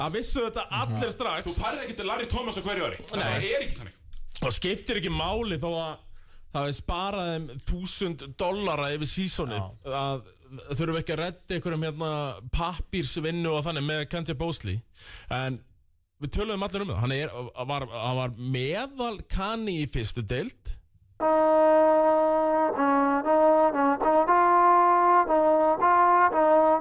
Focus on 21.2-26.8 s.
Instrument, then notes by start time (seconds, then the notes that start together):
trombone
21.20 D#4
22.76 C#4
23.24 D#4
23.73 C#4
24.04 D#4
24.27 F4
25.27 D#4
25.80 F4
26.32 D#4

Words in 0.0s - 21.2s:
Það vissu þetta allir strax. Þú farið ekki til Larry Thomas á hverju ári. Það Nei. er ekki þannig. Það skiptir ekki máli þó að það hefði sparað þeim þúsund dollara yfir sísonið að þurfum ekki að redda einhverjum hérna pappírsvinnu og þannig með Kentja Bósli en við töluðum allir um það. Hann, er, var, hann var meðal kanni í fyrstu deild.